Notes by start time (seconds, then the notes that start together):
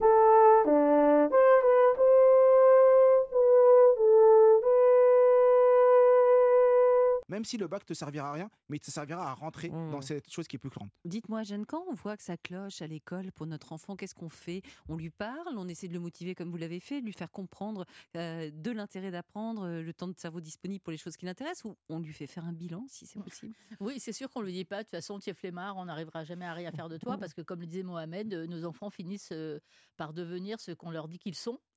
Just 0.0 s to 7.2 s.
0.01 A4
0.65 D4
1.30 C5
1.62 B4
1.97 C5
3.31 B4
3.96 A4
4.62 B4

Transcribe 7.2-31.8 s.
Même si le bac te servira à rien, mais il te servira à rentrer Mm. dans cette chose qui est plus grande. Dites-moi, Jeanne, quand on voit que ça cloche à l'école pour notre enfant, qu'est-ce qu'on fait? On lui parle, on essaie de le motiver comme vous l'avez fait, de lui faire comprendre euh, de l'intérêt d'apprendre, euh, le temps de cerveau disponible pour les choses qui l'intéressent, ou on lui fait faire un bilan si c'est possible? Oui, c'est sûr qu'on lui dit pas, de toute façon, tu es flemmard, on n'arrivera jamais à rien faire de toi, parce que comme le disait Mohamed, euh, nos enfants finissent euh, par devenir ce qu'on leur dit qu'ils sont.